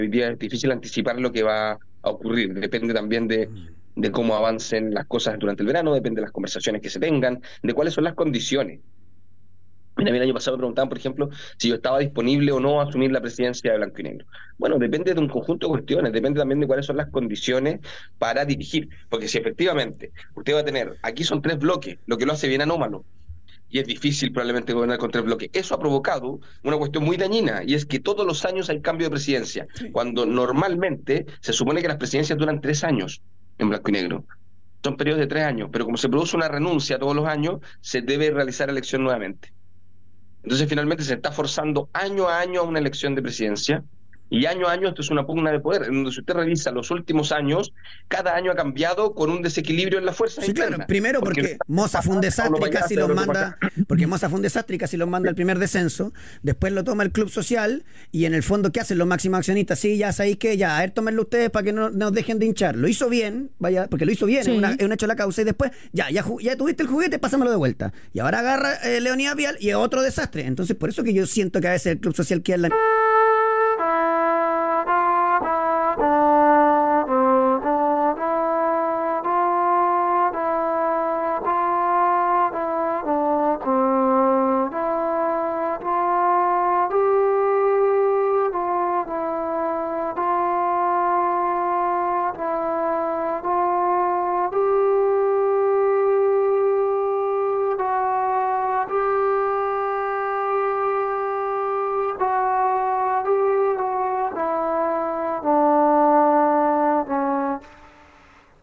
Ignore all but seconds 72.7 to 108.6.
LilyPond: \new Staff \with { instrumentName = "trombone" } { \time 4/4 \tempo 4 = 55 a'4 e'4 f'8 e'8 d'4 | c'8 d'8 e'4 f'4 e'4 | f'4 e'8 d'8 c'4 e'4 | f'4 g'4. f'8 e'4 |
f'2 e'4 f'4 | g'2. fis'4 | g'2. fis'4 | g'8 fis'8 e'4 d'4. cis'8 | }